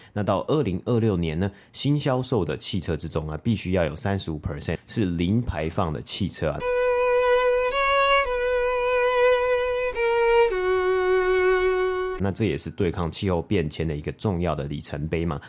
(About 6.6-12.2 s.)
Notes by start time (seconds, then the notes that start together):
6.60 B4
7.71 C#5
8.25 B4
9.95 A#4
10.50 F#4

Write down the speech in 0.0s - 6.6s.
那到二零二六年呢，新销售的汽车之中啊，必须要有三十五 percent 是零排放的汽车啊。